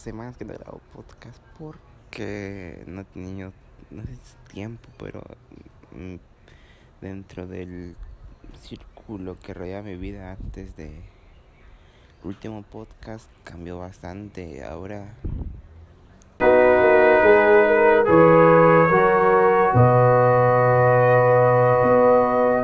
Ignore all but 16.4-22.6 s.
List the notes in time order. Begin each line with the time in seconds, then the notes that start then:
16.40 B3 D#4 F#4 B4
16.81 A#3
17.22 G#3 G#4
17.67 A#4
18.04 E3 G#4 B4 C#5
18.88 F#3 F#4 A#4
19.74 B2 B4 D#5
21.82 B3